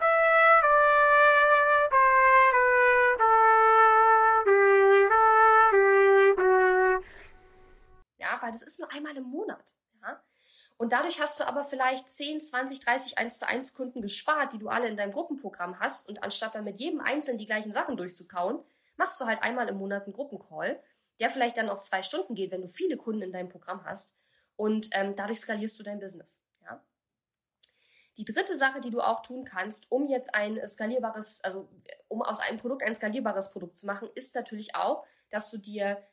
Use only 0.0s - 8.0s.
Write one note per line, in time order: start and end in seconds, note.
0.00 0.62 E5
0.62 1.89 D5
1.91 2.52 C5
2.52 3.16 B4
3.19 4.45 A4
4.45 5.09 G4
5.09 5.72 A4
5.72 6.36 G4
6.37 7.01 F#4